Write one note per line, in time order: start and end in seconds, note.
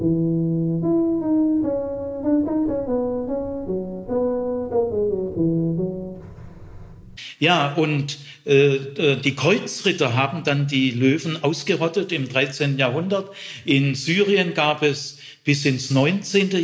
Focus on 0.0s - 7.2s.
0.00 0.82 E3
0.82 1.21 E4
1.21 1.62 D#4
1.63 2.23 C#4
2.23 2.44 D4
2.45 2.66 D#4
2.67 2.86 C#4
2.86 3.27 B3
3.27 3.66 C#4
3.66 4.07 F#3
4.08 4.70 B3
4.71 4.90 A#3
4.90 5.09 G#3
5.09 5.30 F#3
5.36 5.76 E3
5.76 6.17 F#3